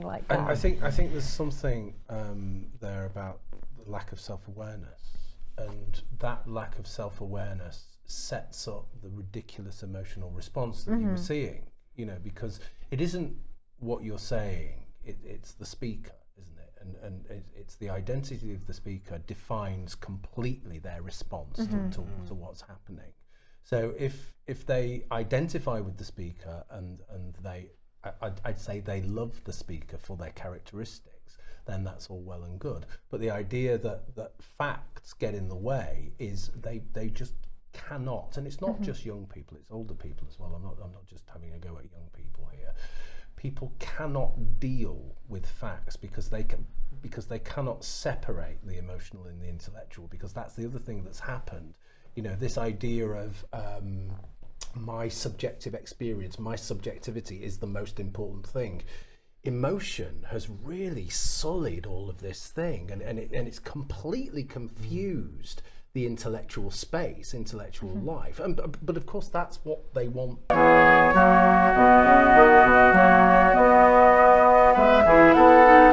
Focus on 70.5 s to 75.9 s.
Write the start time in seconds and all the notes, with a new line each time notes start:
70.50 E3 B3 G#4 C#5
71.13 F#3 A#3 F#4
71.74 B2 B3 D#5
72.03 C#3
72.34 D#3
72.63 B2
72.91 F#3 A#3 C#5
73.52 B3 D#5
74.73 G#3 B4 E5
75.04 E3 E4 G#4
75.33 B3 A4 F#5
75.64 D#4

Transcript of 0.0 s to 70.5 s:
like that? I, I think I think there's something um, there about the lack of self-awareness and that lack of self-awareness sets up the ridiculous emotional response that mm-hmm. you were mm-hmm. seeing you know because it isn't what you're saying it, it's the speaker isn't it and and it's the identity of the speaker defines completely their response mm-hmm. to, to, to what's happening so if if they identify with the speaker and and they I'd, I'd say they love the speaker for their then that's all well and good. But the idea that, that facts get in the way is they, they just cannot. And it's not mm-hmm. just young people, it's older people as well. I'm not, I'm not just having a go at young people here. People cannot deal with facts because they can because they cannot separate the emotional and the intellectual because that's the other thing that's happened. You know, this idea of um, my subjective experience, my subjectivity is the most important thing emotion has really sullied all of this thing and, and, it, and it's completely confused the intellectual space, intellectual mm-hmm. life. And, but of course, that's what they want